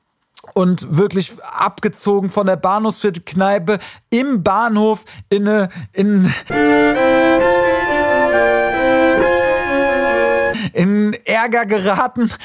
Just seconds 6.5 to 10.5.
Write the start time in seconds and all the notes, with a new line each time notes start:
6.50 D4 A4 F5
6.93 C4 E4 C5 G5
7.39 F4 A5
7.64 E4
7.86 D4 D5
8.08 C4
8.30 A#3 G5
8.72 C4 E4 C5
9.20 F4 G#5
9.44 D#4
9.66 C#4 C#5
9.87 C4
10.08 A#3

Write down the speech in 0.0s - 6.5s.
und wirklich abgezogen von der Bahnhofsviertelkneipe im Bahnhof in, eine, in,